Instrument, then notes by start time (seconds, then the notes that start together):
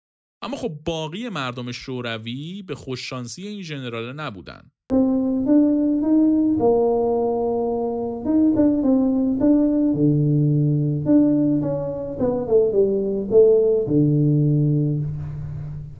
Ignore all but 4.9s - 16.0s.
tuba
4.90 C4
5.46 D4
6.01 D#4
6.59 A#3
8.25 D#4
8.56 D4
8.82 C4
9.40 D4
9.93 D3
11.05 D4
11.62 C#4
12.19 B3
12.47 A3
12.72 G3
13.30 A3
13.87 D3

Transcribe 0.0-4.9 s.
اما خب باقی مردم شوروی به خوششانسی این ژنرال نبودن